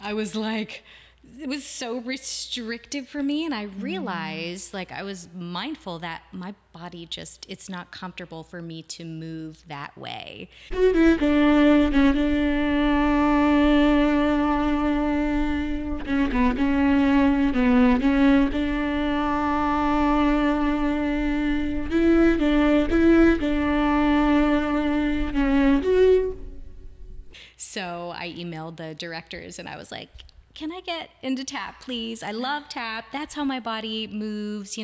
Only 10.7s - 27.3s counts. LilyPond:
\new Staff \with { instrumentName = "viola" } { \time 4/4 \tempo 4 = 123 fis'8 e'8 d'4. cis'8 d'4~ | d'1~ | d'2. cis'8 b8 | cis'2 b4 cis'4 |
d'1~ | d'2. e'4 | d'4 e'4 d'2~ | d'2 cis'4 fis'4 | }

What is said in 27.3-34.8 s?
so i emailed the directors and i was like can i get into tap please i love tap that's how my body moves you